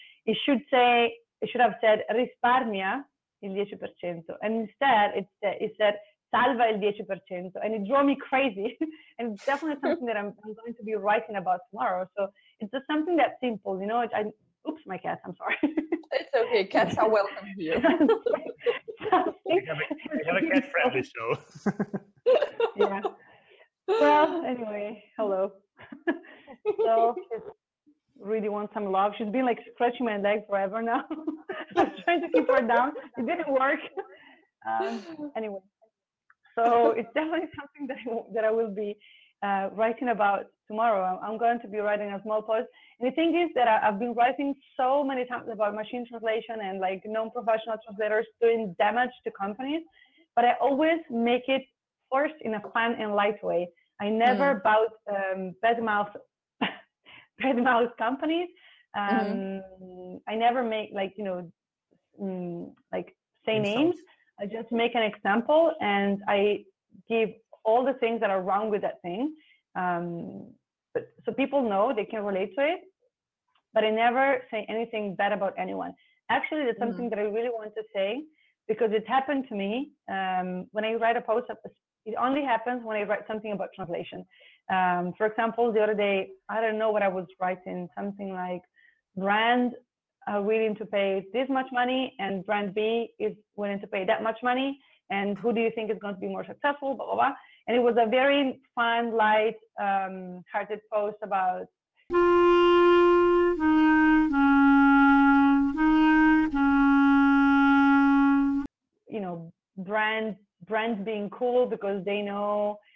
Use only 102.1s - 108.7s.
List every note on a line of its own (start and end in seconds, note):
102.10 103.56 F4
103.56 104.29 D#4
104.29 105.74 C#4
105.74 106.47 D#4
106.52 108.66 C#4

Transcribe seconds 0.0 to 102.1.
It should say it should have said risparmia il 10%, and instead it, it said salva il 10%, and it drove me crazy. and it's definitely something that I'm, I'm, going to be writing about tomorrow. So it's just something that simple, you know. I, oops, my cat. I'm sorry. it's okay. Cats are welcome here. we have a, we have a cat-friendly show. yeah. Well, anyway, hello. so really wants some love. She's been like scratching my leg forever now. I was trying to keep her down. It didn't work. Um, anyway, so it's definitely something that I, that I will be uh, writing about tomorrow. I'm going to be writing a small post. The thing is that I, have been writing so many times about machine translation and like non-professional translators doing damage to companies, but I always make it first in a fun and light way. I never mm. bout um, bad mouth bad mouth companies. Um, mm-hmm. I never make like you know mm, like say names. I just make an example and I give all the things that are wrong with that thing. Um, but, so people know they can relate to it, but I never say anything bad about anyone. Actually, that's something mm-hmm. that I really want to say because it happened to me um, when I write a post. It only happens when I write something about translation. Um, for example, the other day, I don't know what I was writing, something like brand are willing to pay this much money and brand B is willing to pay that much money. And who do you think is going to be more successful? Blah, blah, blah. And it was a very fun, light, um, hearted post about,